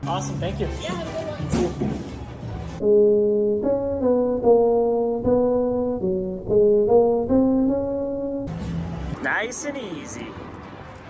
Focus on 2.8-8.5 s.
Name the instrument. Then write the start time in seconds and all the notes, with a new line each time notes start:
tuba
2.80 G#3
3.63 C#4
4.01 B3
4.42 A#3
5.24 B3
6.00 F#3
6.49 G#3
6.87 A#3
7.28 C4
7.67 C#4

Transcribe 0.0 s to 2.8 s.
Awesome, thank you. Yeah,